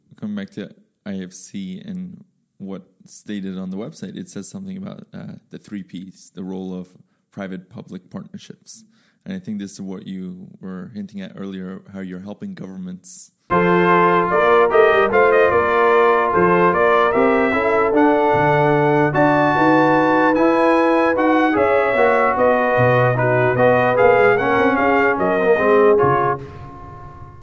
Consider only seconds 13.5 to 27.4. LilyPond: <<
  \new Staff \with { instrumentName = "trumpet" } { \time 4/4 \tempo 4 = 149 c''2 d''4 dis''4 | f''8 dis''8 d''2 c''4 | d''4 e''2 fis''4~ | fis''2 a''2~ |
a''4 gis''2 fis''4 | e''2 dis''2 | b'4 dis''4 f''4 fis''4 | f''4 dis''2 cis''4 | }
  \new Staff \with { instrumentName = "horn" } { \time 4/4 a'2 ais'2 | c''4 ais'2 a'4 | ais'2 a'2~ | a'2 d''4 b'4~ |
b'1 | cis''2 b'2 | fis'4 b'2 ais'4 | gis'4 ais'4 gis'2 | }
  \new Staff \with { instrumentName = "trombone" } { \time 4/4 f'2. g'4 | f'1~ | f'4 g'4 e'4 d'4~ | d'2 fis'2~ |
fis'4 e'2 fis'4 | gis'4 fis'2. | dis'4 fis'4 gis'4 cis'4~ | cis'4. c'16 ais16 c'4 f'4 | }
  \new Staff \with { instrumentName = "tuba" } { \time 4/4 f2 ais4 a8 g8 | a4 ais2 f4 | ais4 c'4 cis'4 d'4 | d2 d'4 dis'4~ |
dis'4 e'2 dis'4 | cis'4 ais4 b4 b,4~ | b,4 b4 ais8 gis8 ais8 c'8 | cis'4 fis4 gis4 cis4 | }
>>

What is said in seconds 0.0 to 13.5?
coming back to IFC and what stated on the website, it says something about uh, the three Ps, the role of private public partnerships. And I think this is what you were hinting at earlier, how you're helping governments